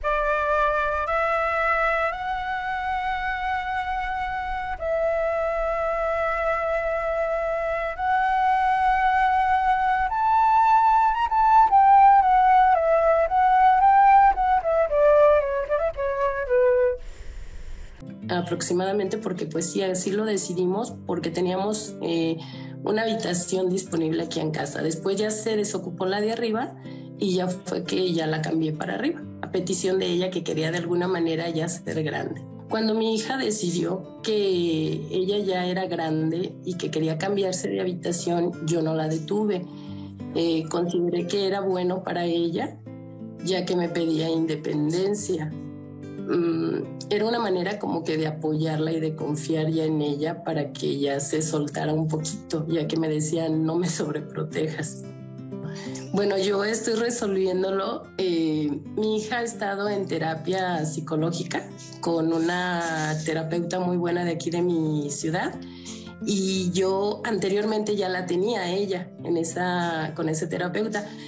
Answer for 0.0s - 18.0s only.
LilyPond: \new Staff \with { instrumentName = "flute" } { \time 4/4 \tempo 4 = 113 d''2 e''2 | fis''1~ | fis''4 e''2.~ | e''2. fis''4~ |
fis''2. a''4~ | a''4 ais''16 a''8. g''4 fis''4 | e''4 fis''4 g''4 fis''8 e''8 | d''4 cis''8 d''16 e''16 cis''4 b'4 | }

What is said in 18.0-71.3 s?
aproximadamente, porque pues sí, así lo decidimos, porque teníamos eh, una habitación disponible aquí en casa. Después ya se desocupó la de arriba y ya fue que ya la cambié para arriba, a petición de ella que quería de alguna manera ya ser grande. Cuando mi hija decidió que ella ya era grande y que quería cambiarse de habitación, yo no la detuve. Eh, consideré que era bueno para ella, ya que me pedía independencia. Mm, era una manera como que de apoyarla y de confiar ya en ella para que ella se soltara un poquito, ya que me decía, no me sobreprotejas. Bueno, yo estoy resolviéndolo. Eh, mi hija ha estado en terapia psicológica con una terapeuta muy buena de aquí de mi ciudad y yo anteriormente ya la tenía ella en esa, con ese terapeuta,